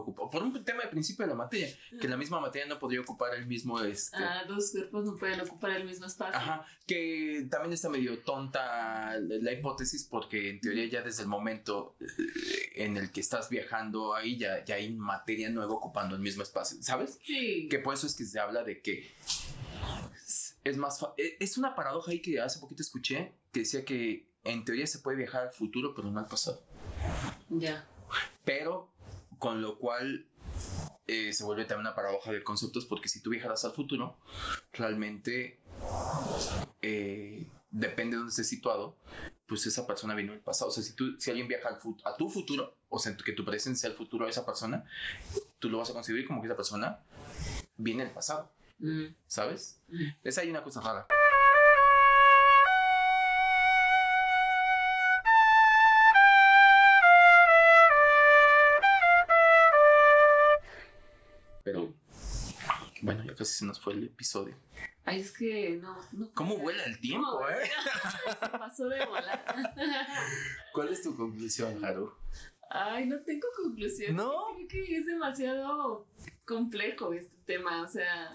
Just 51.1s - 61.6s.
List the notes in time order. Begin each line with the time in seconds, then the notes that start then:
51.10 D5
51.31 C#5
51.53 D5
51.75 C#5
52.64 F#5
55.24 A5
56.13 G5
57.02 F5
57.46 E5
57.89 D5
58.82 G5
59.01 F5
59.28 E5
59.72 D5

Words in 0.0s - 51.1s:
ocupar, por un tema de principio de la materia, que la misma materia no podría ocupar el mismo, este, Ah, dos cuerpos no pueden ocupar el mismo espacio. Ajá, que también está medio tonta la hipótesis porque en teoría ya desde el momento eh, en el que estás viajando ahí ya, ya hay materia nueva ocupando el mismo espacio, ¿sabes? Sí. Que por eso es que se habla de que es más... eh, Es una paradoja ahí que hace poquito escuché que decía que en teoría se puede viajar al futuro pero no al pasado. Ya. Pero con lo cual eh, se vuelve también una paradoja de conceptos porque si tú viajaras al futuro, realmente eh, depende de dónde estés situado, pues esa persona vino del pasado. O sea, si, tú, si alguien viaja al a tu futuro, o sea, que tu presencia sea el futuro de esa persona, tú lo vas a concebir como que esa persona viene del pasado. Mm. ¿Sabes? Mm. Es ahí una cosa rara,